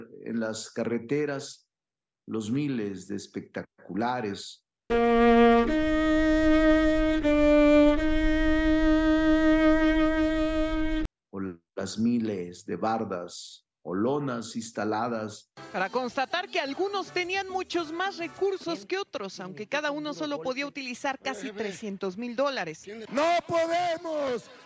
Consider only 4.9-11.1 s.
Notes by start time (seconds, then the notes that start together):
4.90 A#3
5.68 D#4
7.22 D4
7.97 D#4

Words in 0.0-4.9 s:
en las carreteras los miles de espectaculares